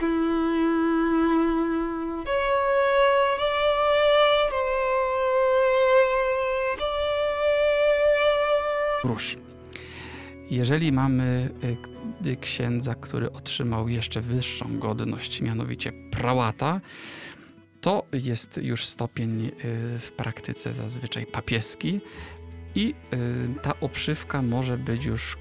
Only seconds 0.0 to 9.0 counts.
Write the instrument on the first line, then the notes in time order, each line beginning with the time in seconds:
violin
0.00 E4
2.25 C#5
3.38 D5
4.50 C5
6.79 D5